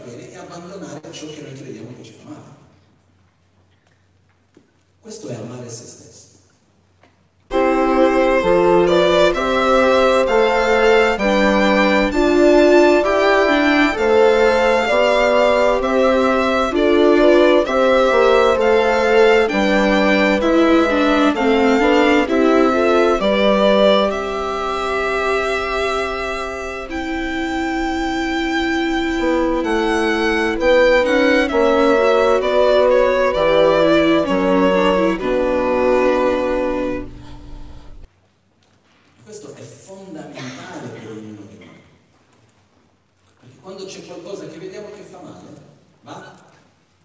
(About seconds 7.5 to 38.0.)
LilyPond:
<<
  \new Staff \with { instrumentName = "violin" } { \time 4/4 \tempo 4 = 65 c''4. d''8 e''4 f''4 | g''4 a''4 g''4 f''4~ | f''4 e''4 d''4 e''4 | f''4 g''4 e''4 f''4 |
e''4 d''4 e''2~ | e''4 g''2. | fis''4 g''8 fis''8 e''4 d''8 cis''8 | d''4 cis''4 b'2 | }
  \new Staff \with { instrumentName = "horn" } { \time 4/4 g'4 a'8 b'8 c''2 | b'4 d''2 c''4 | d''4 c''4 a'8 b'8 c''4~ | c''4 b'2 a'4 |
g'8 a'8 b'4 c''2~ | c''1~ | c''4 b'4 cis''4 b'4~ | b'4 ais'4 fis'2 | }
  \new Staff \with { instrumentName = "viola" } { \time 4/4 e'4 f'4 g'4 a'4 | d'4 f'4 g'8 d'8 a'4 | g'2 f'4 g'4 | a'4 d'4 e'8 d'8 c'8 d'8 |
e'8 f'8 g'2.~ | g'4 e'2.~ | e'4. dis'8 cis'8 fis'4. | g'8 e'8 cis'8 d'16 e'16 d'2 | }
  \new Staff \with { instrumentName = "bassoon" } { \time 4/4 c'4 f4 c'4 a4 | g4 d'4 e'4 a4 | b4 c'4 d'4 c'8 ais8 | a4 g4 gis4 a8 b8 |
c'4 g4 c'2~ | c'2.~ c'8 b8 | a4 b8 cis'8 ais4 b4 | e4 fis4 b,2 | }
>>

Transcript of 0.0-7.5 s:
bene e abbandonare ciò che noi crediamo che ci fa male. Questo è amare se stesso.